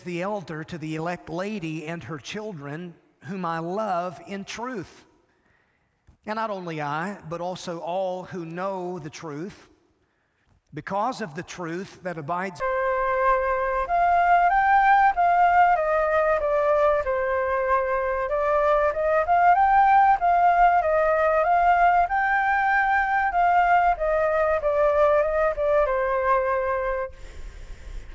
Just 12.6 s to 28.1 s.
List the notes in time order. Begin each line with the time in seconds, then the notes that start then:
12.60 C5
13.87 F5
14.49 G5
15.15 F5
15.76 D#5
16.40 D5
17.04 C5
18.29 D5
18.92 D#5
19.26 F5
19.54 G5
20.20 F5
20.81 D#5
21.43 F5
22.09 G5
23.31 F5
23.97 D#5
24.61 D5
25.22 D#5
25.56 D5
25.85 C5